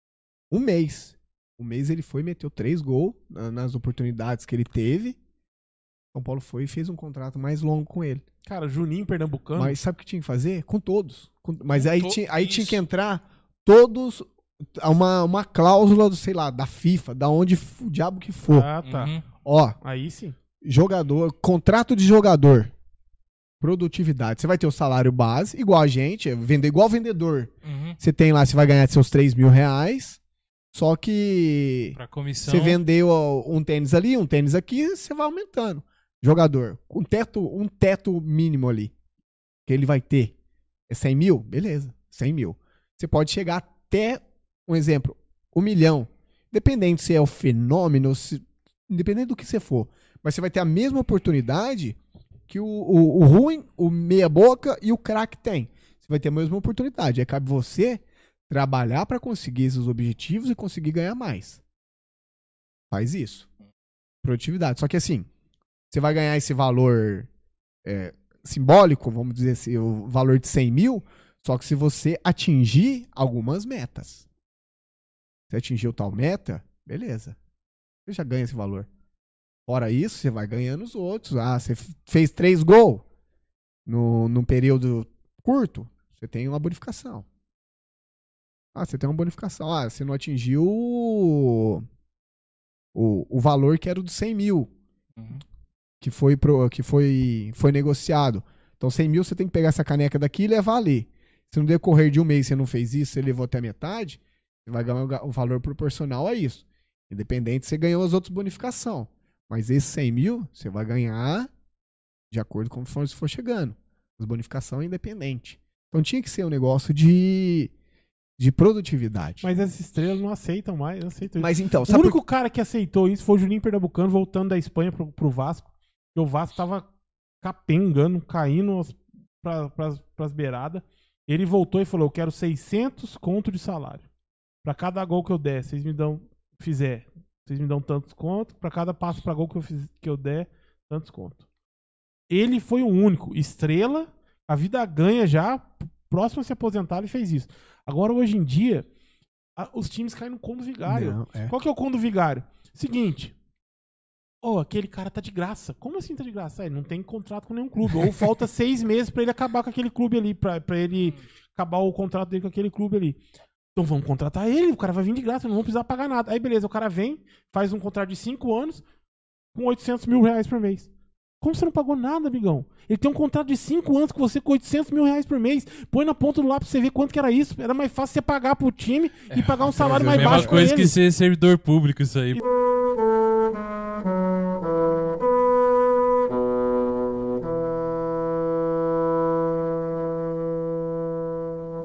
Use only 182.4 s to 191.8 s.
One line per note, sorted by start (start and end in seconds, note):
182.40 182.95 B3
182.95 183.51 A3
183.52 184.03 G#3
184.03 184.59 F#3
184.61 185.16 E3
185.19 186.28 B3
186.28 187.39 B2
187.41 191.84 E3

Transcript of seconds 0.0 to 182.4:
Um mês. Um mês ele foi e meteu três gols na- nas oportunidades que ele teve. São Paulo foi e fez um contrato mais longo com ele. Cara, Juninho Pernambucano. Mas sabe o que tinha que fazer? Com todos. Com- mas Com aí, to- tinha, aí tinha que entrar todos. Uma, uma cláusula, do, sei lá, da FIFA, da onde o diabo que for. Ah, tá. Uhum. Ó, Aí sim. Jogador, contrato de jogador. Produtividade. Você vai ter o salário base, igual a gente, é vender igual vendedor. Uhum. Você tem lá, você vai ganhar seus 3 mil reais. Só que Pra comissão. você vendeu um tênis ali, um tênis aqui, você vai aumentando. Jogador, um teto, um teto mínimo ali que ele vai ter é 100 mil? Beleza, 100 mil. Você pode chegar até, um exemplo, um milhão. Dependendo se é o fenômeno, se, independente do que você for. Mas você vai ter a mesma oportunidade que o, o, o ruim, o meia-boca e o craque tem. Você vai ter a mesma oportunidade. Aí cabe você trabalhar para conseguir esses objetivos e conseguir ganhar mais. Faz isso. Produtividade. Só que assim, você vai ganhar esse valor é, simbólico, vamos dizer assim, o valor de 100 mil, só que se você atingir algumas metas. Se atingir tal meta, beleza. Você já ganha esse valor. Fora isso, você vai ganhando os outros. Ah, você fez três gols no, num período curto, você tem uma bonificação. Ah, você tem uma bonificação. Ah, você não atingiu o, o, o valor que era o dos 100 mil, Uhum. que foi, pro, que foi, foi negociado. Então, 100 mil você tem que pegar essa caneca daqui e levar ali. Se no decorrer de um mês você não fez isso, você levou até a metade, você vai ganhar o ga- o valor proporcional a isso. Independente, você ganhou as outras bonificações. Mas esses 100 mil, você vai ganhar de acordo com conforme for chegando. As bonificações é independente. Então tinha que ser um negócio de, de produtividade. Mas as estrelas não aceitam mais, não aceitam isso. Mas então, O único cara que aceitou isso foi o Juninho Pernambucano voltando da Espanha pro, pro Vasco. E o Vasco tava capengando, caindo as- pra, pras, pras beiradas. Ele voltou e falou: Eu quero 600 conto de salário. Pra cada gol que eu der, vocês me dão, fizer, vocês me dão tantos conto. Pra cada passo pra gol que eu, fiz, que eu der, tantos conto. Ele foi o único. Estrela, a vida ganha já, próximo a se aposentar, ele fez isso. Agora, hoje em dia, a- os times caem no conto vigário. Não, é. Qual que é o conto vigário? Seguinte. Ô, aquele cara tá de graça. Como assim tá de graça? Ah, ele não tem contrato com nenhum clube. Ou falta seis meses pra ele acabar com aquele clube ali. Pra ele acabar o contrato dele com aquele clube ali. Então vamos contratar ele. O cara vai vir de graça. Não vamos precisar pagar nada. Aí beleza, o cara vem, faz um contrato de cinco anos com 800 mil reais por mês. Como você não pagou nada, amigão? Ele tem um contrato de 5 anos com você com 800 mil reais por mês. Põe na ponta do lápis pra você ver quanto que era isso. Era mais fácil você pagar pro time e pagar um salário É mais baixo pra coisa ele. que ser servidor público, isso aí, pô.